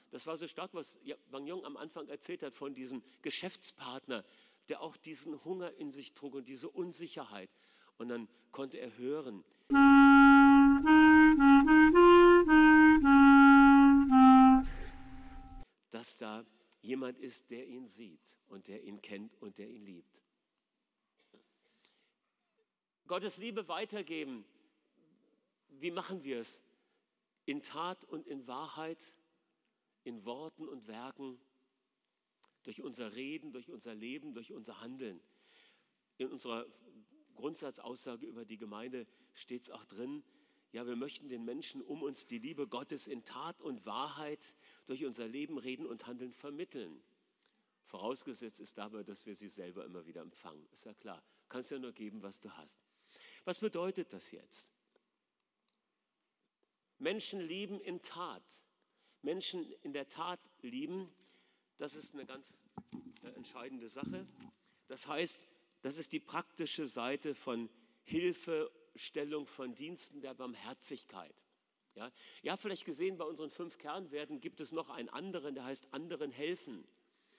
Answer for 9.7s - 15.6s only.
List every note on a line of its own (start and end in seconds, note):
9.70 10.79 C#4
10.83 11.35 D#4
11.35 11.63 C#4
11.64 11.91 D#4
11.91 12.44 F4
12.44 12.99 D#4
13.00 14.07 C#4
14.07 14.61 C4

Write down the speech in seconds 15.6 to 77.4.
dass da jemand ist, der ihn sieht und der ihn kennt und der ihn liebt. Gottes Liebe weitergeben wie machen wir es? In Tat und in Wahrheit, in Worten und Werken, durch unser Reden, durch unser Leben, durch unser Handeln. In unserer Grundsatzaussage über die Gemeinde steht es auch drin, ja, wir möchten den Menschen um uns die Liebe Gottes in Tat und Wahrheit durch unser Leben, Reden und Handeln vermitteln. Vorausgesetzt ist dabei, dass wir sie selber immer wieder empfangen. Ist ja klar. Kannst ja nur geben, was du hast. Was bedeutet das jetzt? Menschen lieben in Tat. Menschen in der Tat lieben, das ist eine ganz äh, entscheidende Sache. Das heißt, das ist die praktische Seite von Hilfestellung, von Diensten der Barmherzigkeit. Ja, ihr habt vielleicht gesehen, bei unseren fünf Kernwerten gibt es noch einen anderen, der heißt anderen helfen.